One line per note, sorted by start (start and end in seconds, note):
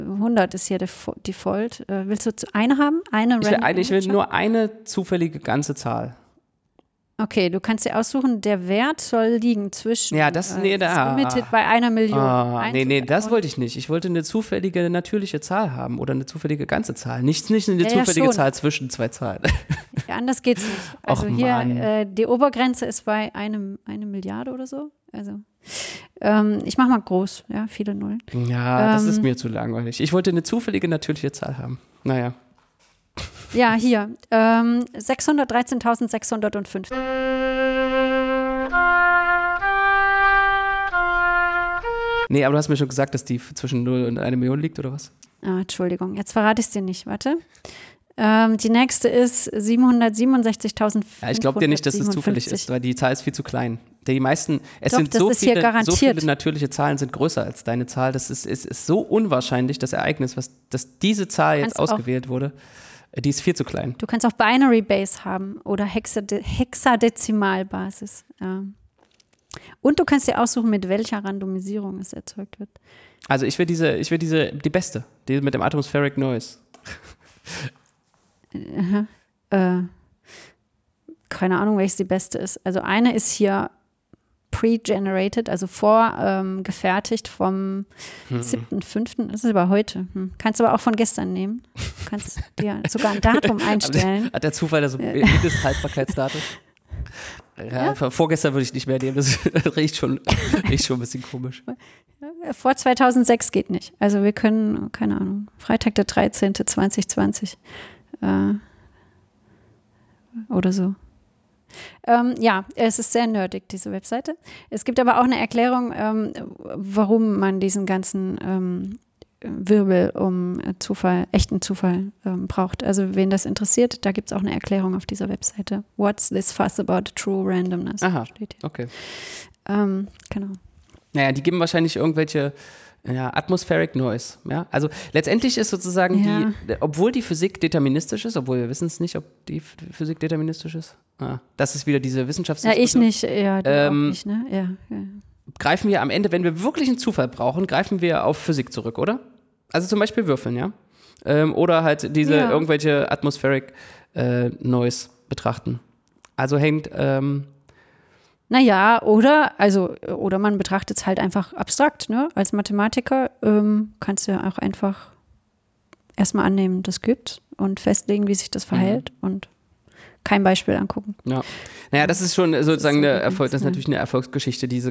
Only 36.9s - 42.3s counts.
36.90 38.70 C4
38.70 39.59 F4
39.60 40.91 G4
40.91 41.80 F4
41.83 42.27 A#4